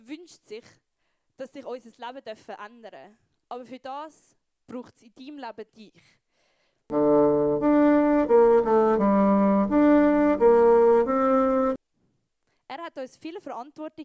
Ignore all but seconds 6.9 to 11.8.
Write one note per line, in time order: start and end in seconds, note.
6.90 7.59 D3
7.59 8.27 D4
8.27 8.62 A#3
8.64 8.98 A3
8.98 9.67 G3
9.68 10.38 D4
10.39 11.05 A#3
11.05 11.75 C4